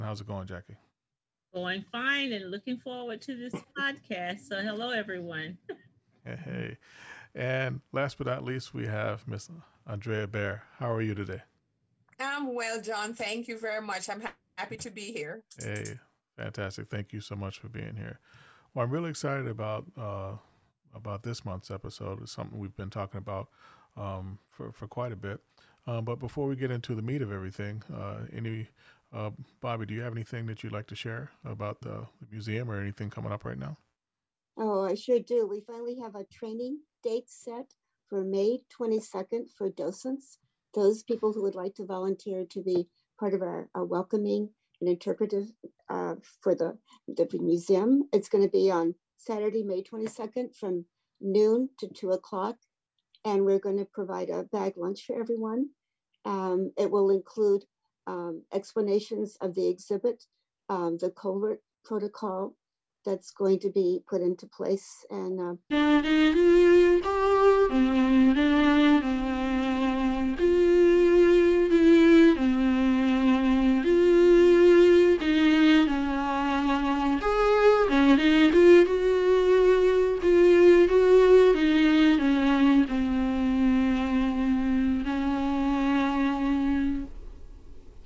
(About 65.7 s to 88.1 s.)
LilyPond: \new Staff \with { instrumentName = "viola" } { \time 4/4 \tempo 4 = 90 d'8 dis'8 f'4 g'4 c'4 | d'4 c'2 f'4~ | f'4 e'4 c'2~ | c'16 f'2 dis'4 cis'8.~ |
cis'4~ cis'16 gis'4 cis'8 dis'8 f'8 fis'16~ | fis'4.~ fis'16 f'4 fis'4 dis'16~ | dis'8. cis'4 c'2~ c'16~ | c'4 cis'2. | }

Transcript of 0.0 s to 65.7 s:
How's it going, Jackie? Going fine and looking forward to this podcast. So, hello, everyone. Hey, hey. And last but not least, we have Miss Andrea Baer. How are you today? I'm well, John. Thank you very much. I'm ha- happy to be here. Hey, fantastic. Thank you so much for being here. Well, I'm really excited about uh, about this month's episode. It's something we've been talking about um, for, for quite a bit. Um, but before we get into the meat of everything, uh, any uh, Bobbi, do you have anything that you'd like to share about the, museum or anything coming up right now? Oh, I sure do. We finally have a training date set for May 22nd for docents, those people who would like to volunteer to be part of our, our welcoming and interpretive uh, for the, the museum. It's going to be on Saturday, May 22nd from noon to 2 o'clock and we're going to provide a bag lunch for everyone. Um, it will include um, explanations of the exhibit, um, the COVID protocol that's going to be put into place, and uh,